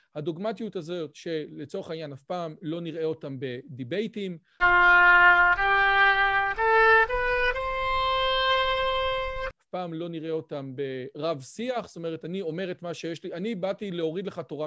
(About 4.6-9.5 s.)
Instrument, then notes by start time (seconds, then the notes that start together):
oboe
4.60 F4
5.56 G4
6.57 A4
7.09 B4
7.54 C5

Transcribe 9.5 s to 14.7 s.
פעם לא נראה אותם ברב שיח, זאת אומרת, אני אומר את מה שיש לי, אני באתי להוריד לך תורה